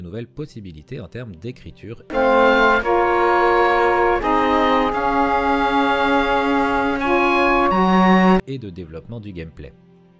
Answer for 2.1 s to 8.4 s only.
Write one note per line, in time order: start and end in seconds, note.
2.10 2.81 A3
2.10 2.80 C4
2.10 2.81 C5
2.10 2.83 F5
2.81 4.20 A#3
2.81 4.20 F4
2.81 4.18 A#4
2.81 4.22 C#5
4.18 4.92 C4
4.18 4.89 D#4
4.18 6.97 G#4
4.18 4.92 D#5
4.89 6.99 C#4
4.89 7.70 C#4
4.89 6.99 F5
6.99 7.70 F4
6.99 8.38 C#5
6.99 7.69 G#5
7.70 8.40 F#3
7.70 8.40 F#4
7.70 8.40 A#5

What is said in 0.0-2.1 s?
nouvelles possibilités en termes d'écriture